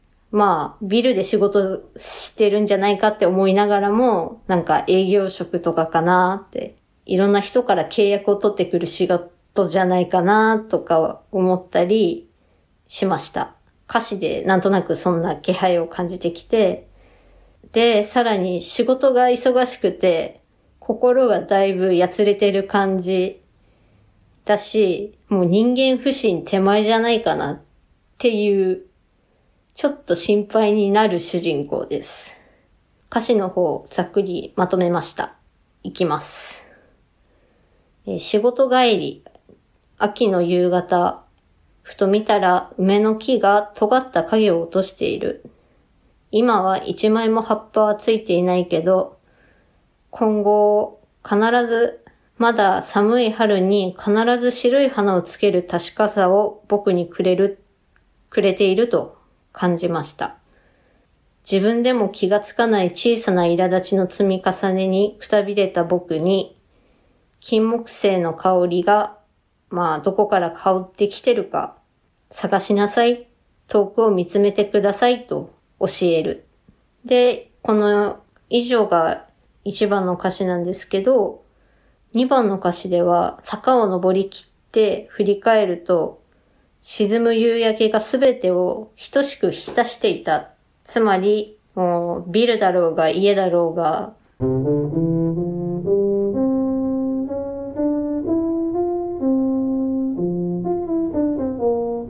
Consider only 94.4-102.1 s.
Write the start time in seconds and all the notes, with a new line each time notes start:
94.40 C3
94.63 D3
94.91 E3
95.35 F3
95.85 G3
96.33 C4
97.27 C#4
97.76 D4
98.26 E4
98.73 F4
99.20 C4
100.17 F3
100.64 F4
100.86 E4
101.13 D4
101.38 C4
101.58 A#3